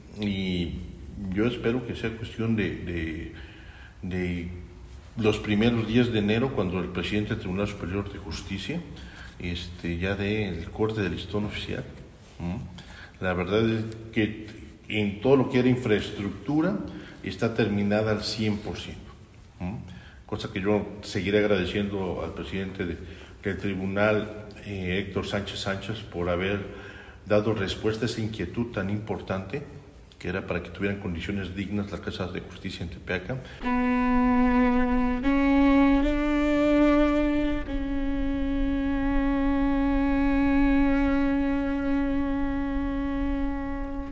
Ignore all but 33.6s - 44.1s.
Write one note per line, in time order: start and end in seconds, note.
33.63 35.23 B3
35.23 36.03 C#4
36.03 37.65 D4
37.67 44.12 C#4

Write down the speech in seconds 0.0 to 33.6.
Y yo espero que sea cuestión de, de, los primeros días de enero, cuando el presidente del Tribunal Superior de Justicia este, ya dé el corte del listón oficial. La verdad es que en todo lo que era infraestructura está terminada al 100%. Cosa que yo seguiré agradeciendo al presidente del tribunal, eh, Héctor Sánchez Sánchez, por haber dado respuesta a esa inquietud tan importante, que era para que tuvieran condiciones dignas las casas de justicia en Tepeaca,